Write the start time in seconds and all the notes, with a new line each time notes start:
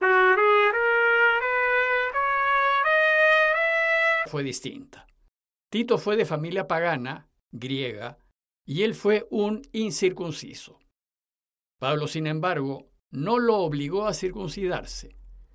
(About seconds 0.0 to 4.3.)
0.01 F#4
0.36 G#4
0.72 A#4
1.40 B4
2.13 C#5
2.84 D#5
3.54 E5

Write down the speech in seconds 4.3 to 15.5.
fue distinta. Tito fue de familia pagana, griega, y él fue un incircunciso. Pablo, sin embargo, no lo obligó a circuncidarse.